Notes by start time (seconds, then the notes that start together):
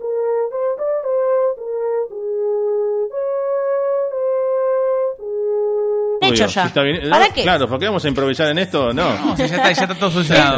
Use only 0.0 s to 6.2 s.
0.00 A#4
0.51 C5
0.78 D5
1.03 C5
1.57 A#4
2.10 G#4
3.10 C#5
4.11 C5
5.19 G#4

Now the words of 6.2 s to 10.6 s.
Obvio, hecho si ya. está bien- ¿Para no, qué? Claro, ¿por qué vamos a improvisar en esto? No. No, si ya está, ya está todo Él solucionado.